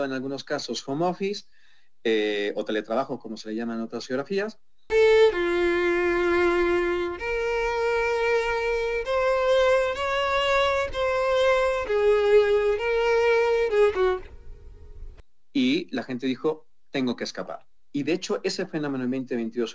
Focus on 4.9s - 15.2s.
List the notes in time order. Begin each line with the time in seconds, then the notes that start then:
4.90 A4
5.32 F4
7.18 A#4
9.05 C5
9.95 C#5
10.93 C5
11.87 G#4
12.78 A#4
13.69 G#4
13.95 F#4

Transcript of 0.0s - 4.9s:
en algunos casos home office eh, o teletrabajo, como se le llama en otras geografías,